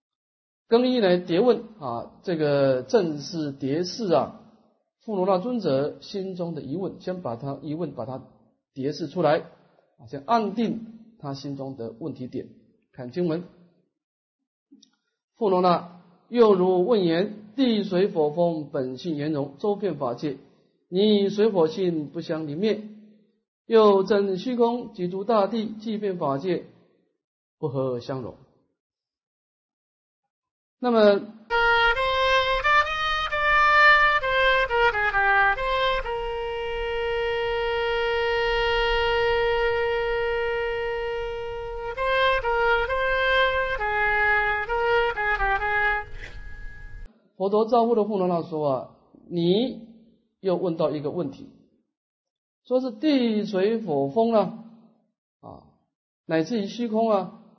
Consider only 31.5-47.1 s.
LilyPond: \new Staff \with { instrumentName = "oboe" } { \time 4/4 \tempo 4 = 132 ais'4 c''4. d''8 dis''4 | d''2 c''4 ais'8 gis'8 | g'4 c''4 ais'2~ | ais'1~ |
ais'1~ | ais'2. c''4 | ais'4 c''2 gis'4~ | gis'4 ais'4 gis'8 g'8 gis'4 | }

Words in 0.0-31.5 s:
更一呢，叠问啊，这个正是叠示啊，富罗那尊者心中的疑问，先把他疑问把它叠示出来，先安定他心中的问题点。看经文，富罗那又如问言：地水火风本性圆融，周遍法界，你水火性不相离灭。又真虚空即诸大地，即便法界不和而相融。那么